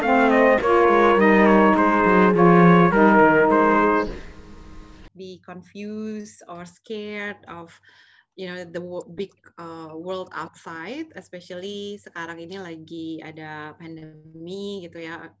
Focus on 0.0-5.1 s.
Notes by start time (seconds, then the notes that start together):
0.00 A3 C4 C5 F5
0.29 D#5
0.59 A#3 F4 A#4 C#5
0.88 G#3
1.15 G3 D#4 D#5
1.46 C#5
1.75 G#3 G#4 C5
2.05 F#3
2.33 F3 F4 C#5
2.90 G3 D#4 A#4
3.19 D#3
3.48 G#3 C5
3.79 G#4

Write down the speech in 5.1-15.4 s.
be confused or scared of you know the big uh, world outside, especially sekarang ini lagi ada pandemi gitu ya,